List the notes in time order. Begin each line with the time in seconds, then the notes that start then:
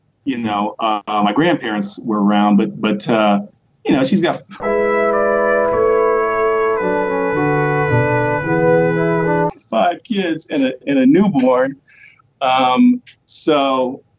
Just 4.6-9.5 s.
4.60 G#3 E4 B4 E5
5.12 D5
5.72 A3 C#5
6.24 A4
6.76 F#3 D4 B4
7.07 C#4
7.32 D3 F#4
7.88 B2 D4
8.42 E3 B3 G#4
8.95 E4
9.25 D4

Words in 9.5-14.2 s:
five kids and a, and a newborn. Um, so,